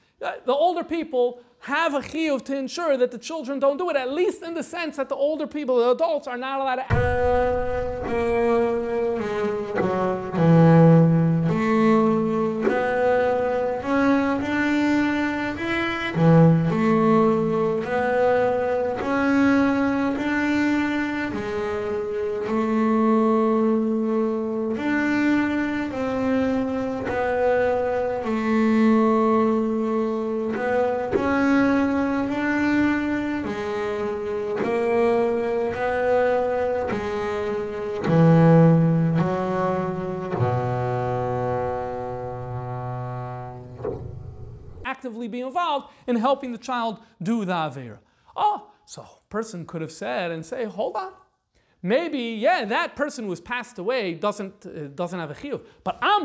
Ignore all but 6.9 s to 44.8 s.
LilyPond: \new Staff \with { instrumentName = "double bass" } { \time 4/4 \tempo 4 = 52 b4 ais4 gis8 fis8 e4 | a4 b4 cis'8 d'4 e'8 | e8 a4 b4 cis'4 d'8~ | d'8 gis4 a2 d'8~ |
d'8 c'4 b4 a4.~ | a8 b8 cis'4 d'4 gis4 | ais4 b4 gis4 e4 | fis4 b,2. | }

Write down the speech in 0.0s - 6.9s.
Uh, the older people have a chiyuv to ensure that the children don't do it, at least in the sense that the older people, the adults, are not allowed to